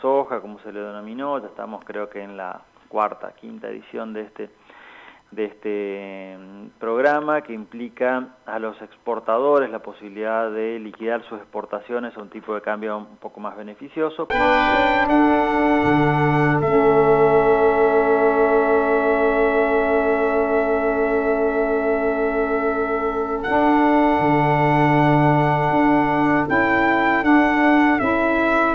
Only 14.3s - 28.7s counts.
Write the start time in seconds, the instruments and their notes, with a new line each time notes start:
14.30 tuba B3, saxophone D4, oboe B4, trumpet G5
14.71 tuba C#4
15.07 tuba D4, oboe A4, trumpet F#5
15.84 tuba D3
16.61 tuba A3, saxophone C#4, trumpet E5
23.42 saxophone D4, tuba D4, trumpet F#5
24.19 tuba D3
25.69 tuba D4
26.47 tuba C#4, saxophone E4, trumpet G5
27.22 tuba D4, saxophone D4, trumpet F#5
27.99 tuba C#4, saxophone E4, trumpet E5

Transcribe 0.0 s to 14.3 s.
soja, como se le denominó, ya estamos creo que en la cuarta, quinta edición de este de este mm, programa que implica a los exportadores la posibilidad de liquidar sus exportaciones a un tipo de cambio un poco más beneficioso